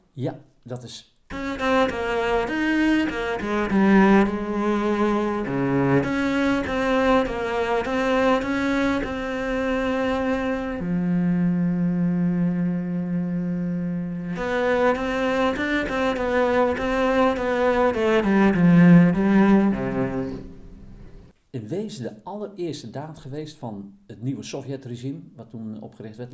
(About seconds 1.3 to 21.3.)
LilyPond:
\new Staff \with { instrumentName = "cello" } { \time 4/4 \tempo 4 = 101 cis'8 c'8 ais4 dis'4 ais8 gis8 | g4 gis2 cis4 | cis'4 c'4 ais4 c'4 | cis'4 c'2. |
f1~ | f2 b4 c'4 | d'8 c'8 b4 c'4 b4 | a8 g8 f4 g4 c4 | }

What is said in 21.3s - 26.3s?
in wezen de allereerste daad geweest van het nieuwe Sovjet-regime, wat toen opgericht werd.